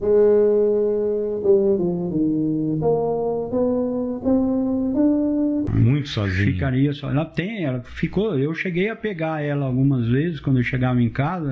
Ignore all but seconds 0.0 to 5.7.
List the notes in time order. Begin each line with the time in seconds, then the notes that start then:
0.00 G#3
1.43 G3
1.78 F3
2.10 D#3
2.81 A#3
3.51 B3
4.24 C4
4.94 D4